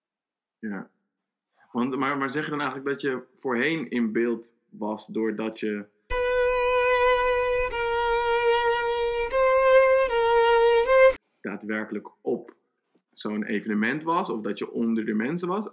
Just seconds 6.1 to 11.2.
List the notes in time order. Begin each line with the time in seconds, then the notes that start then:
6.10 B4
7.70 A#4
9.31 C5
10.08 A#4
10.86 C5